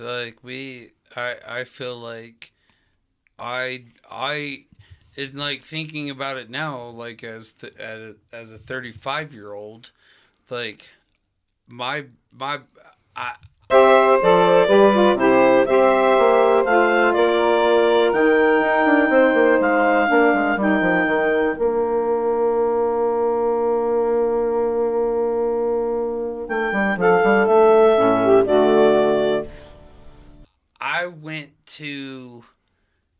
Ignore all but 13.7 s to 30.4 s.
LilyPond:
<<
  \new Staff \with { instrumentName = "clarinet" } { \time 4/4 \tempo 4 = 122 e''4 d''2 c''4 | e''2 f''4 d''4~ | d''4 g''2. | f''2 g''2 |
f''1~ | f''1~ | f''2 g''4 f''4 | e''2 d''2 | }
  \new Staff \with { instrumentName = "saxophone" } { \time 4/4 c''2 b'4 g'4 | c''2. ais'4~ | ais'2. c''4~ | c''4 ais'2.~ |
ais'1~ | ais'1~ | ais'2. a'4~ | a'4. g'8 fis'2 | }
  \new Staff \with { instrumentName = "saxophone" } { \time 4/4 g'4 a'4 g'8 f'8 e'4 | g'2 f'2~ | f'4 dis'2.~ | dis'4 d'4 dis'2 |
d'1~ | d'1~ | d'1~ | d'4 cis'4 a2 | }
  \new Staff \with { instrumentName = "bassoon" } { \time 4/4 c'4 f4 g4 c4 | c'4 ais4 a4 ais4~ | ais4 dis4 dis'8 d'8 c'8 ais8 | gis4 ais8 gis8 g8 f8 dis4 |
ais1~ | ais1~ | ais2 a8 g8 f8 g8 | a4 a,4 d2 | }
>>